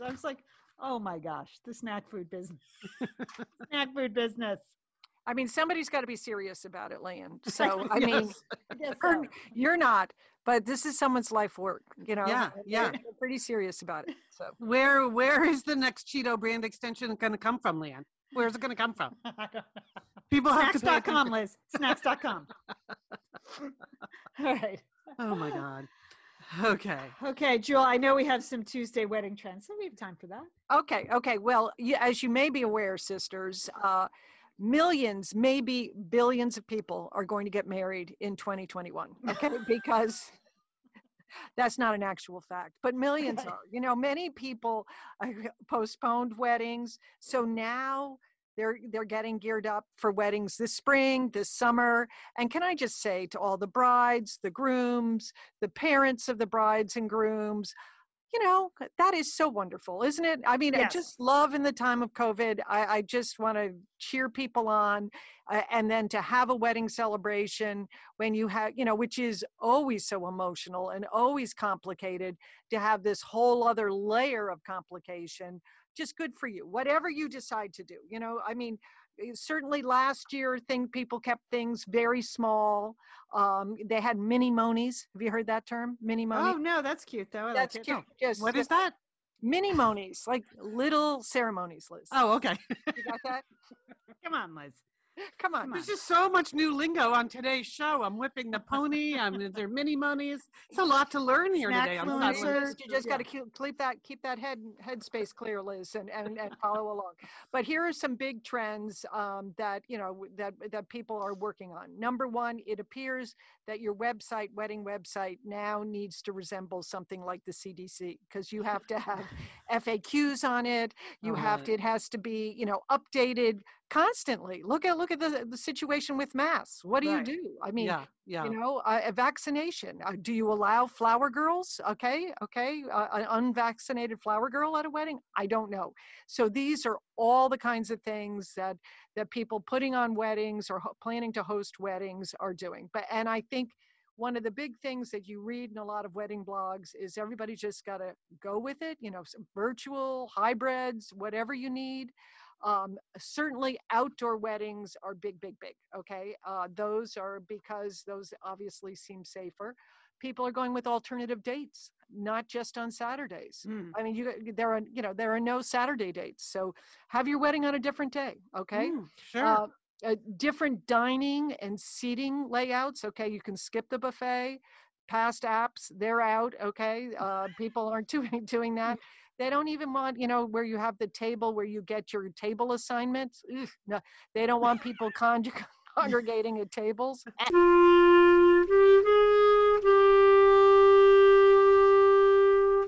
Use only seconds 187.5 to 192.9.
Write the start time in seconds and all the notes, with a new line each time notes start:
187.50 F4
188.66 G4
189.02 G#4
189.82 G4